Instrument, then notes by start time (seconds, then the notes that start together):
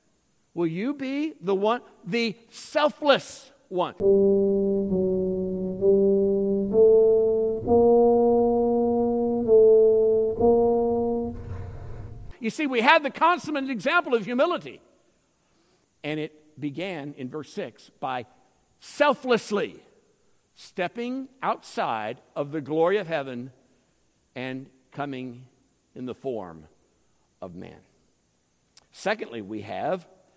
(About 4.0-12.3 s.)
tuba
4.00 G3
4.89 F#3
5.79 G3
6.71 A3
7.67 A#3
9.45 A3
10.39 A#3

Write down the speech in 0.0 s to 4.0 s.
Will you be the one, the selfless one?